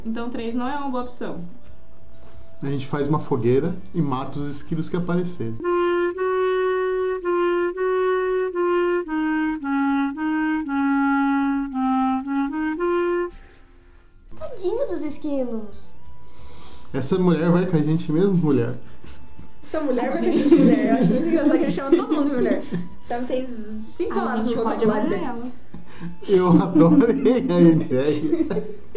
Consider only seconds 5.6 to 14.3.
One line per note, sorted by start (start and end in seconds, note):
5.60 6.13 F4
6.14 7.20 F#4
7.21 7.73 F4
7.73 8.51 F#4
8.51 9.04 F4
9.04 9.57 D#4
9.60 10.13 C#4
10.13 10.63 D#4
10.63 11.69 C#4
11.69 12.22 C4
12.23 12.49 C#4
12.49 12.75 D#4
12.76 13.29 F4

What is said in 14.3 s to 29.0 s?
Tadinho dos esquilos. Essa mulher vai com a gente mesmo, mulher? Essa mulher vai ter mulher. Eu acho muito engraçado que ele chama todo mundo de mulher. Sabe, tem cinco a palavras gente no vocabulário dele. ela. Eu adorei a ideia.